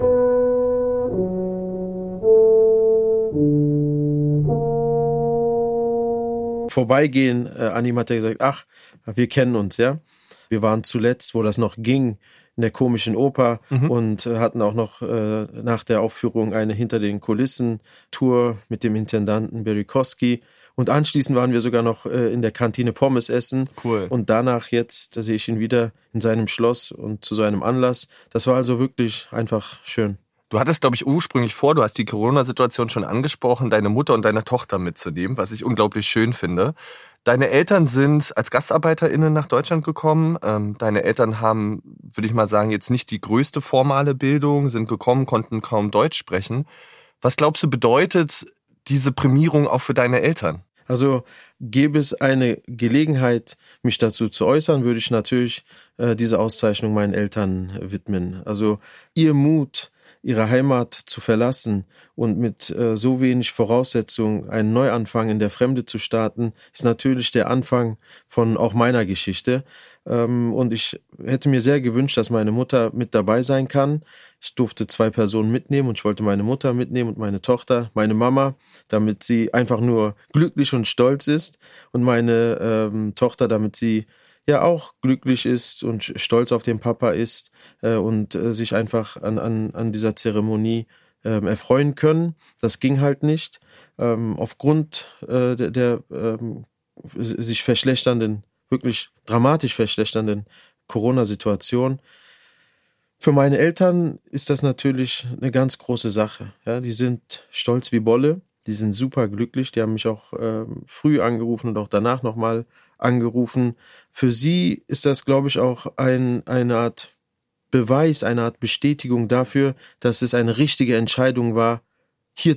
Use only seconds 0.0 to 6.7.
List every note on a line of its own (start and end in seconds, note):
0.00 1.11 B3
1.11 2.21 F#3
2.21 3.32 A3
3.32 4.43 D3
4.47 6.69 A#3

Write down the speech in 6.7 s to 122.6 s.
Vorbeigehen, äh, Anim hat er gesagt, ach, wir kennen uns, ja. Wir waren zuletzt, wo das noch ging, in der komischen Oper mhm. und äh, hatten auch noch äh, nach der Aufführung eine Hinter den Kulissen Tour mit dem Intendanten Berikowski. Und anschließend waren wir sogar noch äh, in der Kantine Pommes essen. Cool. Und danach jetzt, da sehe ich ihn wieder in seinem Schloss und zu seinem Anlass. Das war also wirklich einfach schön. Du hattest, glaube ich, ursprünglich vor, du hast die Corona-Situation schon angesprochen, deine Mutter und deine Tochter mitzunehmen, was ich unglaublich schön finde. Deine Eltern sind als GastarbeiterInnen nach Deutschland gekommen. Ähm, deine Eltern haben, würde ich mal sagen, jetzt nicht die größte formale Bildung, sind gekommen, konnten kaum Deutsch sprechen. Was glaubst du, bedeutet diese Prämierung auch für deine Eltern? Also gäbe es eine Gelegenheit, mich dazu zu äußern, würde ich natürlich äh, diese Auszeichnung meinen Eltern widmen. Also ihr Mut, ihre Heimat zu verlassen und mit äh, so wenig Voraussetzungen einen Neuanfang in der Fremde zu starten, ist natürlich der Anfang von auch meiner Geschichte. Ähm, und ich hätte mir sehr gewünscht, dass meine Mutter mit dabei sein kann. Ich durfte zwei Personen mitnehmen und ich wollte meine Mutter mitnehmen und meine Tochter, meine Mama, damit sie einfach nur glücklich und stolz ist und meine ähm, Tochter, damit sie ja auch glücklich ist und stolz auf den Papa ist äh, und äh, sich einfach an, an, an dieser Zeremonie ähm, erfreuen können. Das ging halt nicht. Ähm, aufgrund äh, der, der ähm, sich verschlechternden, wirklich dramatisch verschlechternden Corona-Situation. Für meine Eltern ist das natürlich eine ganz große Sache. Ja, die sind stolz wie Bolle, die sind super glücklich. Die haben mich auch äh, früh angerufen und auch danach nochmal angerufen. Für sie ist das, glaube ich, auch ein, eine Art Beweis, eine Art Bestätigung dafür, dass es eine richtige Entscheidung war, hier